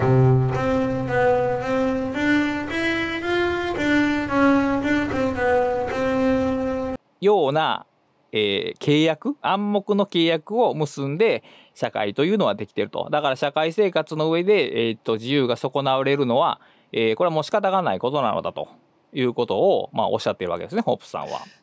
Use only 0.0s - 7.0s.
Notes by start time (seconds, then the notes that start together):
0.00 C3
0.55 C4
1.08 B3
1.61 C4
2.14 D4
2.69 E4
3.21 F4
3.77 D4
4.29 C#4
4.82 D4
5.11 C4
5.35 B3
5.91 C4